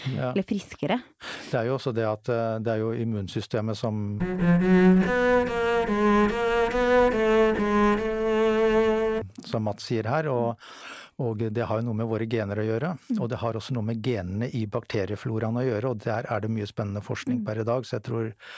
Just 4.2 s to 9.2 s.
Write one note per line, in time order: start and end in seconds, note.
4.20 4.39 F#3
4.41 4.59 F3
4.59 5.01 F#3
5.06 5.47 B3
5.47 5.87 A#3
5.87 6.29 G#3
6.29 6.71 A#3
6.71 7.12 B3
7.12 7.54 A3
7.58 7.98 G#3
7.98 9.22 A3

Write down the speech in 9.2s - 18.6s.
som Mats sier her, og, og, det har jo noe med våre gener å gjøre. Mm. Og det har også noe med genene i bakteriefloraen å gjøre, og der er det mye spennende forskning mm. per i dag. Så jeg tror